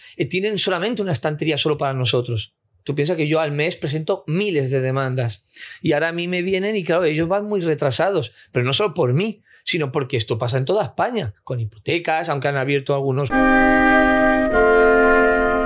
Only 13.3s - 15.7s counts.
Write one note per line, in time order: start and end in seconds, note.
13.30 14.49 C4
13.30 14.49 D#4
13.30 14.48 G4
13.30 15.66 D#5
14.52 15.66 A3
14.52 15.66 C4
14.52 15.66 F4